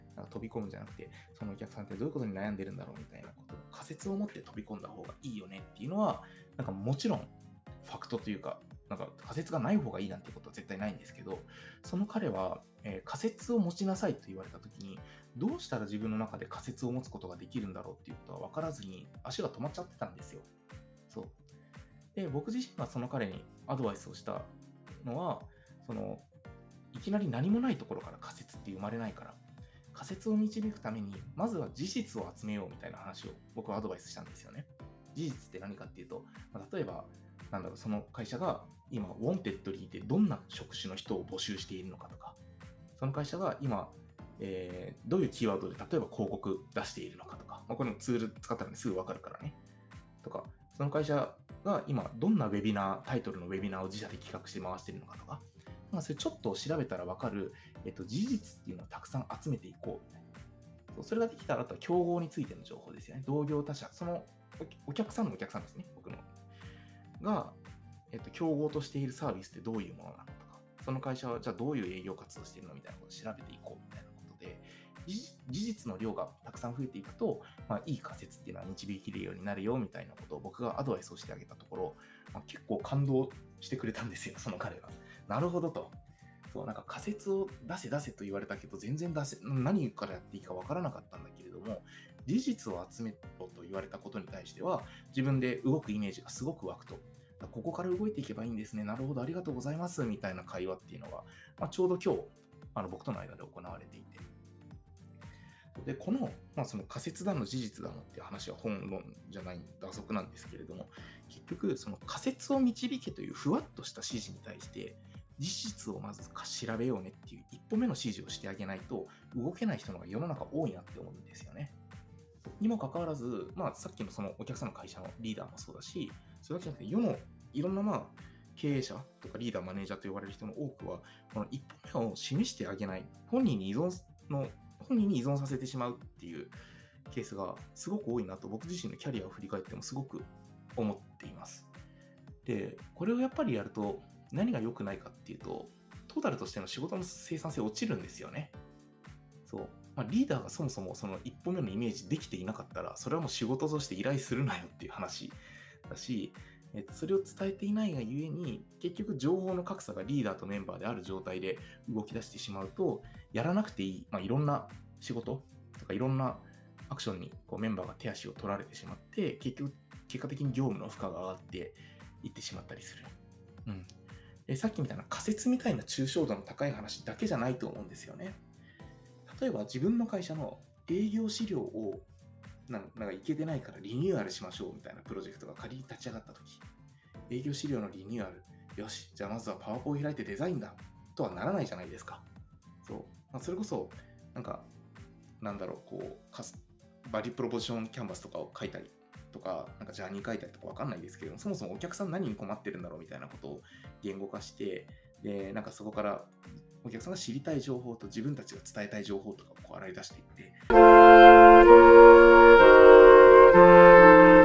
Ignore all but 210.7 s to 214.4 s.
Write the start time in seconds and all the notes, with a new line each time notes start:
210.70 A3 F4 C5 F5
211.65 A#3 A#4 C#5
212.58 D#3 F#4 C5
213.51 F3 F4 A4
213.98 D#4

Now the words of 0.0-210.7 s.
なんか飛び込むんじゃなくて、そのお客さんってどういうことに悩んでるんだろうみたいなことを仮説を持って飛び込んだ方がいいよねっていうのは、なんかもちろんファクトというか、なんか仮説がない方がいいなんてことは絶対ないんですけど、その彼は、えー仮説を持ちなさいと言われたときに、どうしたら自分の中で仮説を持つことができるんだろうっていうことは分からずに足が止まっちゃってたんですよ。そう。で、僕自身がその彼にアドバイスをしたのは、その、いきなり何もないところから仮説って生まれないから、仮説を導くために、まずは事実を集めようみたいな話を僕はアドバイスしたんですよね。事実って何かっていうと、まあ例えば、なんだろう、その会社が今、 Wantedly でどんな職種の人を募集しているのかとか、その会社が今、えーどういうキーワードで例えば広告出しているのかとか、まあ、これもツール使ったら、ね、すぐわかるからね。とか、その会社が今どんなウェビナー、タイトルのウェビナーを自社で企画して回しているのかとか、まあ、それちょっと調べたらわかる、えっと、事実っていうのをたくさん集めていこうみたいな。そうそれができたら、あとは競合についての情報ですよね。同業他社、そのお客さんのお客さんですね、僕の。が、えっと、競合としているサービスってどういうものなのとか、その会社はじゃあどういう営業活動しているのみたいなことを調べていこうみたいなことで、事実の量がたくさん増えていくと、まあ、いい仮説っていうのは導きるようになるよみたいなことを僕がアドバイスをしてあげたところ、まあ、結構感動してくれたんですよ、 その彼が。なるほどと。そう、なんか仮説を出せ出せと言われたけど、全然出せ、何からやっていいかわからなかったんだけれども、事実を集めろと言われたことに対しては、自分で動くイメージがすごく湧くと。ここから動いていけばいいんですね。なるほど、ありがとうございます。みたいな会話っていうのが、まあ、ちょうど今日、あの僕との間で行われていて。で、この、まあ、その仮説だの事実だのっていう話は本論じゃない打足なんですけれども、結局、その仮説を導けというふわっとした指示に対して、事実をまず調べようねっていう一歩目の指示をしてあげないと、動けない人のが世の中多いなって思うんですよね。にもかかわらず、まあ、さっきのそのお客さんの会社のリーダーもそうだし、それだけじゃなくて、世のいろんなまあ経営者とかリーダー、マネージャーと呼ばれる人の多くは、この一歩目を示してあげない、本人に依存の、本人に依存させてしまうっていうケースがすごく多いなと、僕自身のキャリアを振り返ってもすごく思っています。で、これをやっぱりやると、何が良くないかっていうと、トータルとしての仕事の生産性落ちるんですよね。そう。まあ、リーダーがそもそもその一歩目のイメージできていなかったら、それはもう仕事として依頼するなよっていう話だし、えっと、それを伝えていないがゆえに、結局情報の格差がリーダーとメンバーである状態で動き出してしまうと、やらなくていい、まあ、いろんな仕事とかいろんなアクションにこうメンバーが手足を取られてしまって、結局、結果的に業務の負荷が上がっていってしまったりする。うん。でさっきみたいな仮説みたいな抽象度の高い話だけじゃないと思うんですよね。例えば自分の会社の営業資料をなんかいけてないからリニューアルしましょうみたいなプロジェクトが仮に立ち上がったとき、営業資料のリニューアル、よし、じゃあまずはパワポを開いてデザインだとはならないじゃないですか。そう。まあ、それこそ、なんか、なんだろう、こう、バリプロポジションキャンバスとかを書いたりとか、なんかジャーニー書いたりとかわかんないですけども、そもそもお客さん何に困ってるんだろうみたいなことを言語化して、で、なんかそこからお客さんが知りたい情報と自分たちが伝えたい情報とかをこう洗い出していって、